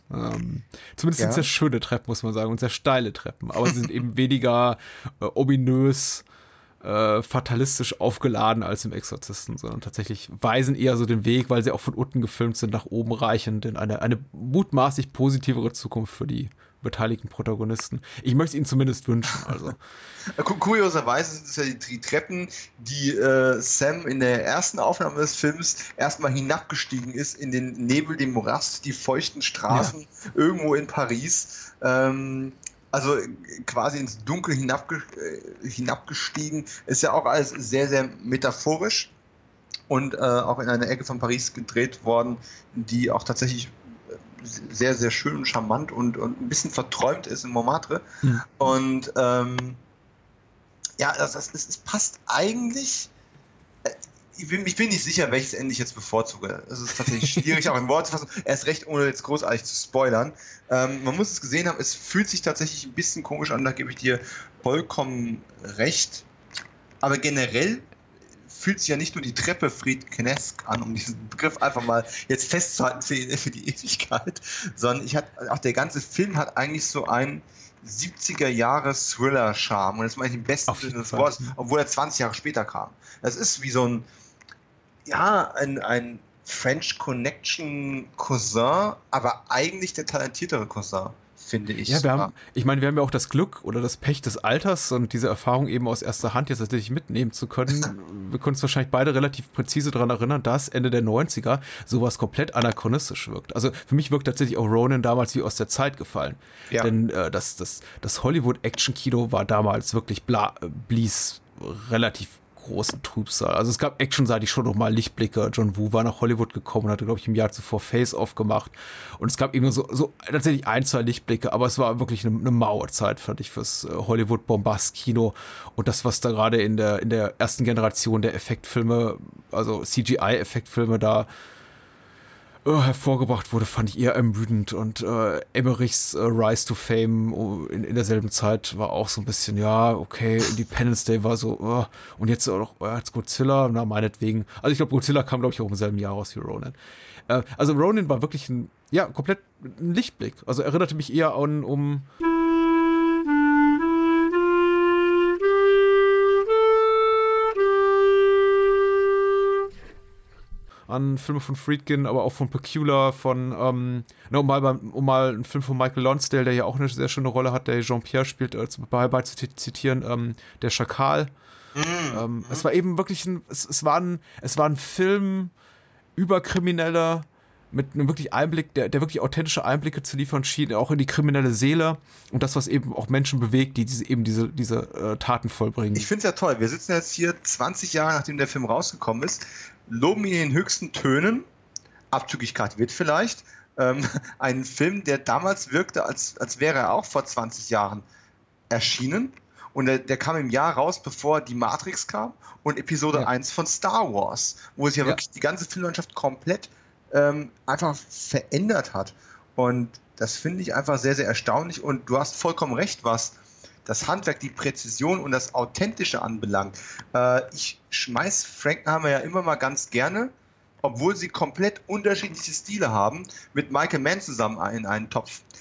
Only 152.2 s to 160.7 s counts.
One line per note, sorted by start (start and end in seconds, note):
152.20 153.24 E4
153.24 153.78 D4
153.78 154.30 E4
154.30 155.37 F4
155.39 156.46 G4
156.46 157.53 A4
157.55 159.70 G4